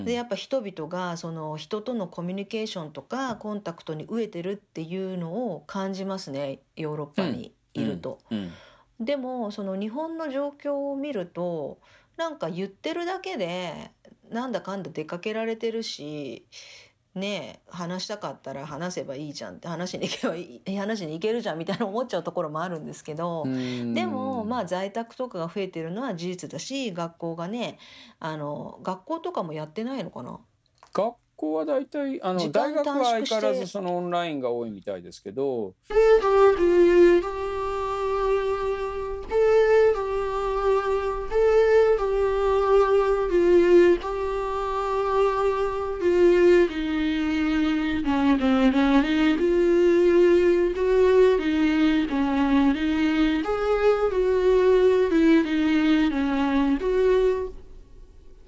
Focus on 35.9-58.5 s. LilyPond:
\new Staff \with { instrumentName = "viola" } { \time 4/4 \tempo 4 = 89 a'8 g'8 f'4 g'2~ | g'4 a'4 g'2 | a'4 g'2 f'4 | g'2. f'4 |
dis'2 cis'8 c'8 cis'8 dis'8 | f'2 fis'4 dis'4 | cis'4 dis'4 gis'4 fis'4~ | fis'8 e'8 dis'4 cis'4 fis'4 | }